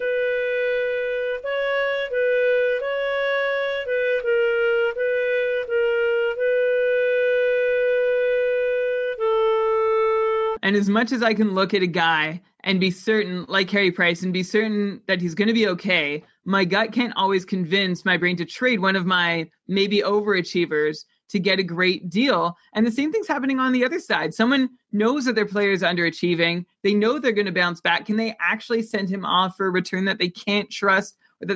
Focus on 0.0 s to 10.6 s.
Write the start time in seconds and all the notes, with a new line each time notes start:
0.00 B4
1.43 C#5
2.10 B4
2.80 C#5
3.86 B4
4.23 A#4
4.95 B4
5.67 A#4
6.36 B4
9.18 A4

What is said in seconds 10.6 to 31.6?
And as much as I can look at a guy and be certain, like Carey Price, and be certain that he's going to be okay, my gut can't always convince my brain to trade one of my maybe overachievers to get a great deal. And the same thing's happening on the other side. Someone knows that their player is underachieving. They know they're going to bounce back. Can they actually send him off for a return that they can't trust or that